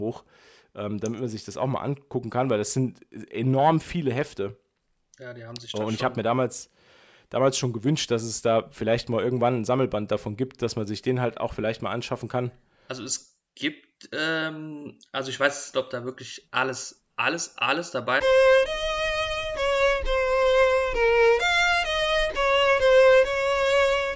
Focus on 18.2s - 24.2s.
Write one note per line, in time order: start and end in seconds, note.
18.21 18.65 C5
18.65 19.56 D#5
19.56 20.02 C#5
20.05 20.94 C5
20.94 21.39 A#4
21.39 21.84 F5
21.84 22.30 D#5
22.35 22.79 C#5
22.79 23.24 C5
23.24 24.16 C#5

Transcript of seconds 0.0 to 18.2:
hoch, ähm, damit man sich das auch mal angucken kann, weil das sind enorm viele Hefte. Ja, die haben sich Und ich habe mir damals, damals schon gewünscht, dass es da vielleicht mal irgendwann ein Sammelband davon gibt, dass man sich den halt auch vielleicht mal anschaffen kann. Also es gibt, ähm, also ich weiß nicht, ob da wirklich alles, alles, alles dabei